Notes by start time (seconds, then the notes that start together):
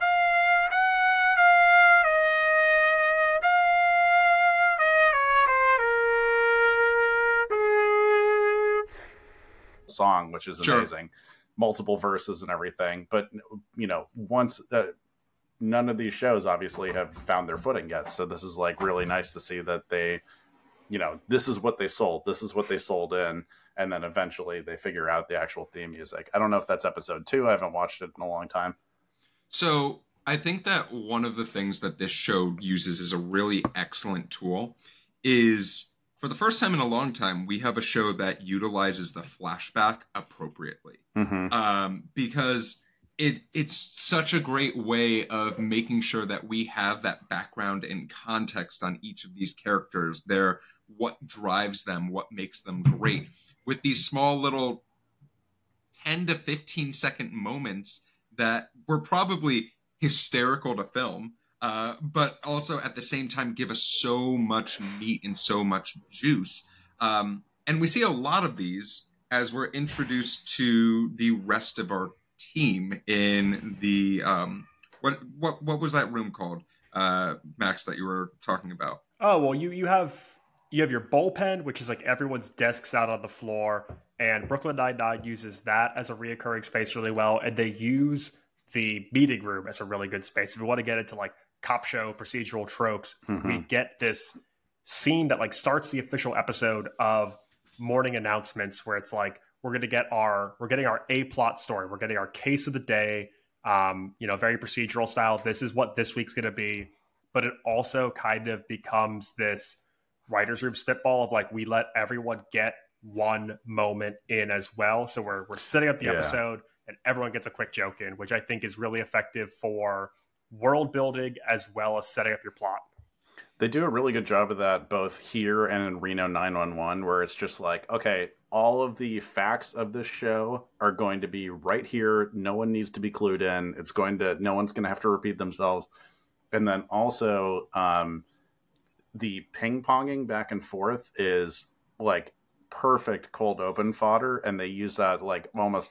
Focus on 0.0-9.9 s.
0.00 F5
0.71 F#5
1.36 F5
2.04 D#5
3.42 F5
4.78 D#5
5.12 C#5
5.47 C5
5.78 A#4
7.50 G#4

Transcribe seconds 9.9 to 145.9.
song, which is amazing, sure. multiple verses and everything. But you know, once uh, none of these shows obviously have found their footing yet, so this is like really nice to see that they, you know, this is what they sold, this is what they sold in, and then eventually they figure out the actual theme music. I don't know if that's episode two. I haven't watched it in a long time. So I think that one of the things that this show uses as a really excellent tool is for the first time in a long time, we have a show that utilizes the flashback appropriately. Mm-hmm. Um, because it it's such a great way of making sure that we have that background and context on each of these characters. Their what drives them, what makes them great. With these small little 10 to 15 second moments that were probably hysterical to film, uh, but also at the same time give us so much meat and so much juice. Um, and we see a lot of these as we're introduced to the rest of our team in the um, what what what was that room called, uh, Max, that you were talking about? Oh well, you you have you have your bullpen, which is like everyone's desks out on the floor, and Brooklyn Nine Nine uses that as a reoccurring space really well, and they use the meeting room as a really good space. If we want to get into like cop show procedural tropes, mm-hmm. we get this scene that like starts the official episode of morning announcements where it's like we're going to get our we're getting our a plot story we're getting our case of the day um you know very procedural style this is what this week's going to be but it also kind of becomes this writers room spitball of like we let everyone get one moment in as well so we're we're setting up the yeah. episode and everyone gets a quick joke in, which I think is really effective for world building as well as setting up your plot. They do a really good job of that both here and in Reno 911, where it's just like, okay, all of the facts of this show are going to be right here. No one needs to be clued in. It's going to, no one's going to have to repeat themselves. And then also, um, the ping ponging back and forth is like perfect cold open fodder, and they use that like almost